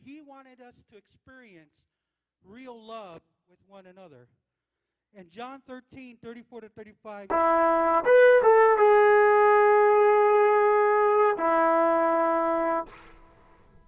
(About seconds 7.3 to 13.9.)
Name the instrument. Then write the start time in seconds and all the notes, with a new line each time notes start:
trombone
7.30 E4
8.05 B4
8.42 A4
8.77 G#4
11.37 E4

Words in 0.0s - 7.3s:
He wanted us to experience real love with one another. In John 13, 34 to 35,